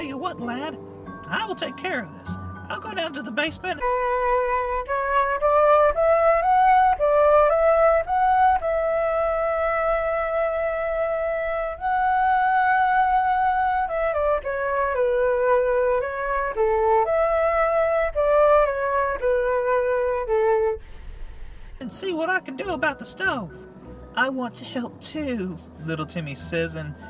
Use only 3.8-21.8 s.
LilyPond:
\new Staff \with { instrumentName = "flute" } { \time 4/4 \tempo 4 = 113 b'2 cis''4 d''4 | e''4 fis''4 d''4 e''4 | fis''4 e''2.~ | e''2. fis''4~ |
fis''2. e''8 d''8 | cis''4 b'2 cis''4 | a'4 e''2 d''4 | cis''4 b'2 a'4 | }